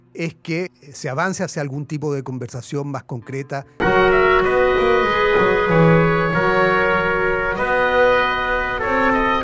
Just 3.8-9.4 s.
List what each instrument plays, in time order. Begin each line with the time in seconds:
3.80 double bass F#3, clarinet F#4, trumpet A#4, oboe F#5
4.11 oboe E5
4.44 double bass B3, trumpet B4, oboe D#5
4.78 double bass A#3
5.03 double bass G#3, clarinet G#4
5.37 double bass F#3
5.69 double bass E3, oboe C#5
6.32 double bass F#3, clarinet F#4, trumpet A#4
7.55 double bass B3, trumpet B4, oboe D#5
8.79 double bass C4, trumpet A4, oboe C#5
9.12 oboe D#5